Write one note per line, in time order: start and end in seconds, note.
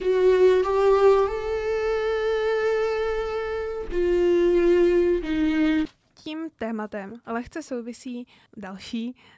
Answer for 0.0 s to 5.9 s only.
0.01 0.63 F#4
0.63 1.27 G4
1.27 3.88 A4
3.91 5.21 F4
5.22 5.85 D#4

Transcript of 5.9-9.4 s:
tím tématem lehce souvisí další